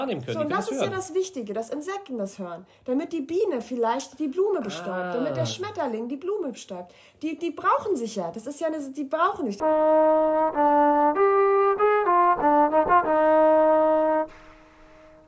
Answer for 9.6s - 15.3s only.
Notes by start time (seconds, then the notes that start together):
9.60 D#4
10.53 D4
11.15 G4
11.78 G#4
12.05 F4
12.40 D4
12.70 D#4
12.88 F4
13.04 D#4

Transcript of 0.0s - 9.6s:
wahrnehmen können. So, und das, das ist ja das Wichtige, dass Insekten das hören. Damit die Biene vielleicht die Blume bestäubt, ah. damit der Schmetterling die Blume bestäubt. Die, die brauchen sich ja. Das ist ja eine, die brauchen nicht.